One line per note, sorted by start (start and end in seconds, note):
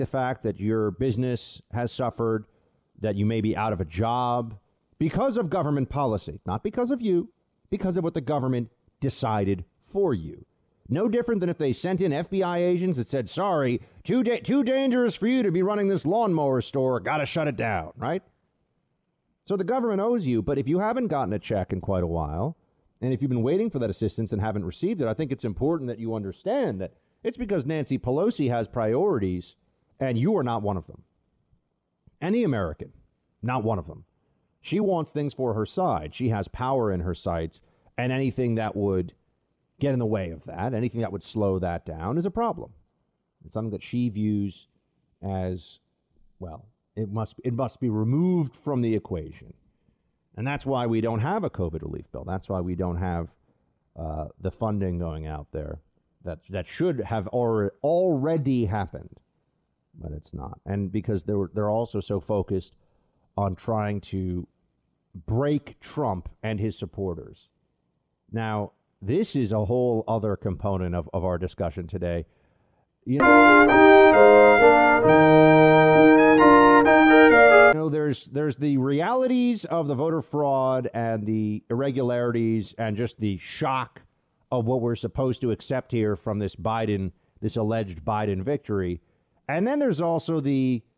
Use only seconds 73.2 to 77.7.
73.20 73.69 D4
73.20 73.65 F4
73.20 73.46 A#4
73.20 73.66 F5
73.46 73.69 G#4
73.68 74.60 D#4
73.68 74.13 D#4
73.68 74.13 G4
73.68 74.13 G5
74.13 74.58 G#3
74.13 74.58 C5
74.13 75.03 F5
74.58 75.03 A#3
74.58 75.02 D4
74.58 77.05 A#4
75.02 75.95 D#3
75.02 76.37 D#4
75.02 76.17 G5
75.95 76.40 D#4
76.17 76.38 G#5
76.38 76.84 D4
76.38 76.84 F4
76.38 76.83 A#5
76.84 77.29 D#4
76.84 77.07 D#4
76.84 77.29 G5
77.05 77.50 A#4
77.05 77.28 D#5
77.29 77.73 A#3
77.29 77.73 D5
77.29 77.73 F5
77.50 77.72 G#4